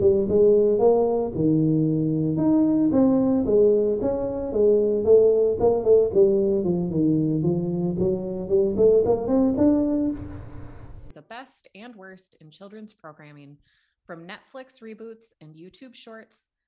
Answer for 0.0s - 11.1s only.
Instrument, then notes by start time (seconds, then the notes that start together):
tuba
0.00 G3
0.28 G#3
0.79 A#3
1.34 D#3
2.37 D#4
2.92 C4
3.45 G#3
4.01 C#4
4.52 G#3
5.04 A3
5.59 A#3
5.84 A3
6.13 G3
6.64 F3
6.90 D#3
7.43 F3
7.99 F#3
8.48 G3
8.77 A3
9.05 A#3
9.27 C4
9.57 D4